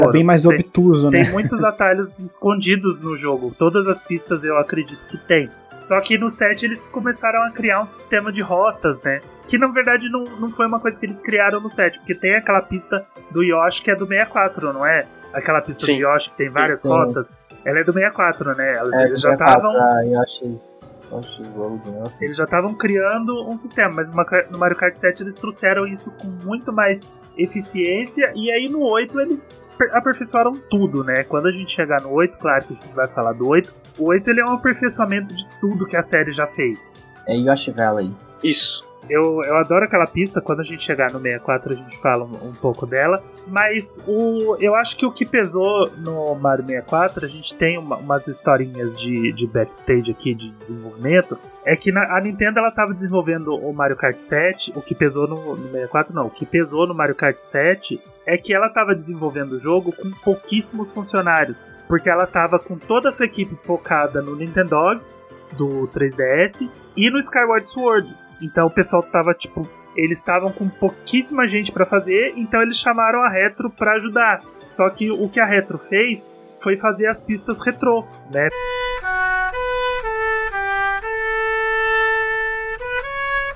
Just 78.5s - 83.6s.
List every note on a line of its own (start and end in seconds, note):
78.50 79.00 B4
79.02 79.52 F#4
79.52 80.02 B4
80.03 80.51 A4
80.51 81.01 G4
81.02 82.78 A4
82.80 83.02 B4
83.02 83.53 C#5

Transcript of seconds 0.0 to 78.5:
Era bem mais obtuso, né? Tem muitos atalhos escondidos no jogo. Todas as pistas eu acredito que tem. Só que no 7 eles começaram a criar um sistema de rotas, né? Que na verdade não, não foi uma coisa que eles criaram no 7, porque tem aquela pista do Yoshi que é do 64, não é? Aquela pista Sim. do Yoshi que tem várias Sim. rotas. Ela é do 64, né? Elas, é, eles já estavam. Eles já estavam criando um sistema, mas no Mario Kart 7 eles trouxeram isso com muito mais eficiência, e aí no 8 eles aperfeiçoaram tudo, né? Quando a gente chegar no 8, claro que a gente vai falar do 8, o 8 ele é um aperfeiçoamento de tudo que a série já fez. É Yoshi Valley. Isso. Eu, eu adoro aquela pista, quando a gente chegar no 64 a gente fala um, um, pouco dela. Mas o, eu acho que o que pesou no Mario 64, a gente tem uma, umas historinhas de, de backstage aqui de desenvolvimento. É que na, a Nintendo ela estava desenvolvendo o Mario Kart 7, o que pesou no, no 64 não, o que pesou no Mario Kart 7 é que ela estava desenvolvendo o jogo com pouquíssimos funcionários, porque ela estava com toda a sua equipe focada no Nintendogs do 3DS e no Skyward Sword. Então o pessoal tava tipo, eles estavam com pouquíssima gente para fazer, então eles chamaram a Retro para ajudar. Só que o que a Retro fez foi fazer as pistas retrô, né?